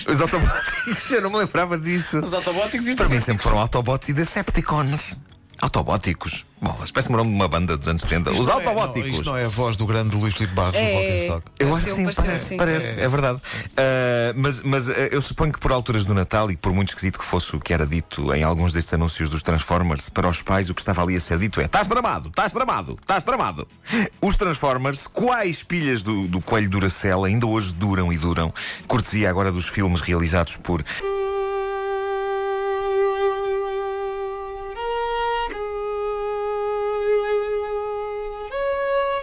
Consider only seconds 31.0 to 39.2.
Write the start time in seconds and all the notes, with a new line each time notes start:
31.00 G4
34.75 A#4
35.52 G#4
38.50 C#5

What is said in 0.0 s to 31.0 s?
Os Autobots, eu não me lembrava disso. Os Autobóticos e os Para mim sempre foram Autobots e Decepticons. Autobóticos. Bom, parece-me o nome de uma banda dos anos 70. Os não é- Autobóticos. não, isto não é a voz do grande Luís Filipe Barros do É, Walkenstock. Eu Pareceu, acho que sim, pareceu, parece, sim. parece, é verdade. Ah, mas mas ah, eu suponho que por alturas do Natal e por muito esquisito que fosse o que era dito em alguns destes anúncios dos Transformers, para os pais o que estava ali a ser dito é: estás tramado, estás tramado, estás tramado. Os Transformers, quais pilhas do, do coelho Duracell, ainda hoje duram e duram, cortesia agora dos filmes realizados por